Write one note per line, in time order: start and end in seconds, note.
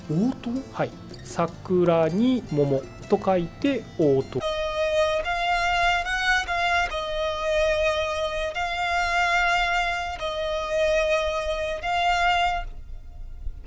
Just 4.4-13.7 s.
4.40 5.22 D#5
5.24 6.04 F5
6.04 6.45 F#5
6.47 6.88 F5
6.90 8.54 D#5
8.54 10.18 F5
10.19 11.82 D#5
11.82 12.64 F5